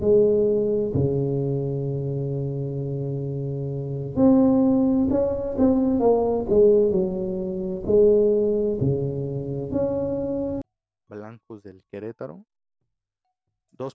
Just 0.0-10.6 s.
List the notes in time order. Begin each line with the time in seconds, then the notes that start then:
0.00 G#3
0.94 C#3
4.15 C4
5.10 C#4
5.58 C4
5.99 A#3
6.49 G#3
6.91 F#3
7.86 G#3
8.80 C#3
9.71 C#4